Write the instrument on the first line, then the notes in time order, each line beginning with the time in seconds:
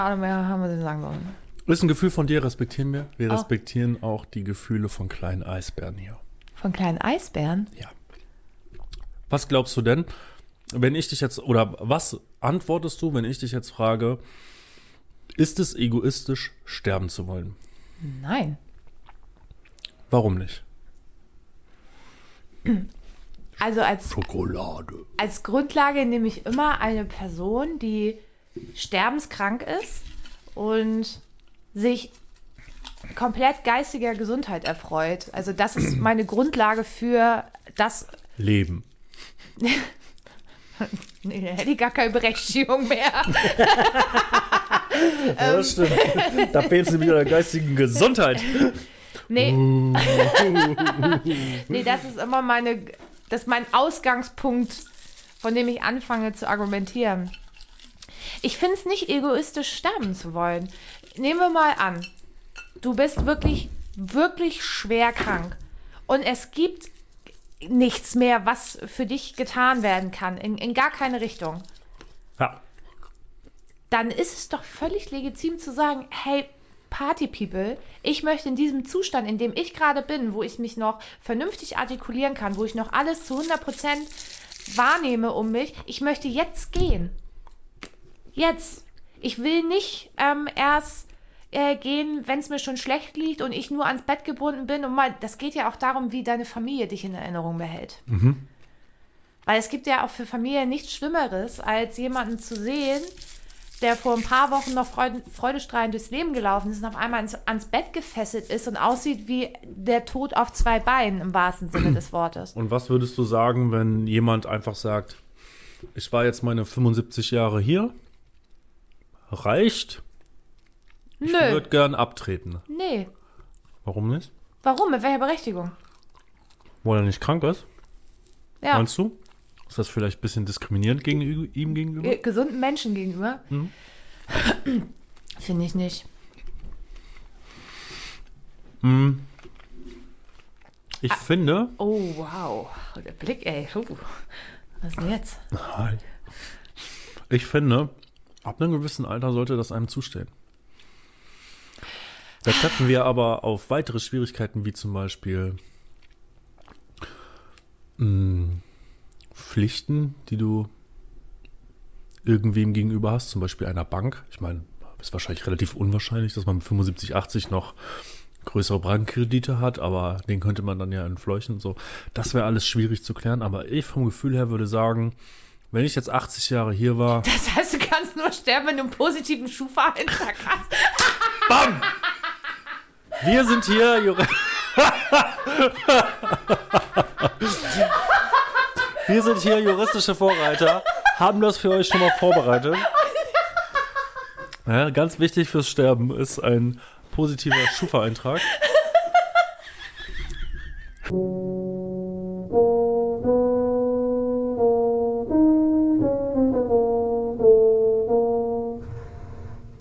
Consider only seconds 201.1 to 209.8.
tuba
201.10 F#3
202.52 A#3
203.23 B3
204.57 A#3
205.29 D#4
206.01 C#4
206.35 C4
206.53 B3
206.68 A#3
207.39 A3
208.07 A#3